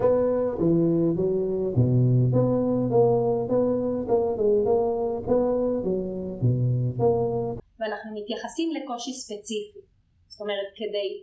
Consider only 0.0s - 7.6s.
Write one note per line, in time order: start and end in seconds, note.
0.00 0.57 B3
0.59 1.15 E3
1.15 1.74 F#3
1.75 2.32 B2
2.32 2.90 B3
2.90 3.48 A#3
3.48 4.07 B3
4.08 4.37 A#3
4.37 4.65 G#3
4.65 5.23 A#3
5.27 5.83 B3
5.83 6.41 F#3
6.41 6.99 B2
6.99 7.57 A#3